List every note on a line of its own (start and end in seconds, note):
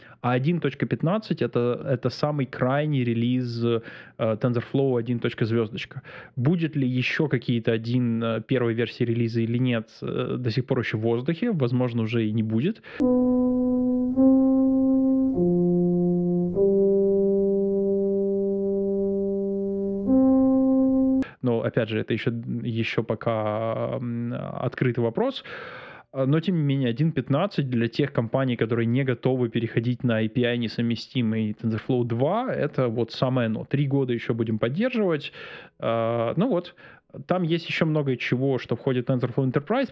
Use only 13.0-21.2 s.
13.00 14.16 B3
14.16 15.33 C4
15.35 16.52 F3
16.55 20.06 G3
20.06 21.22 C4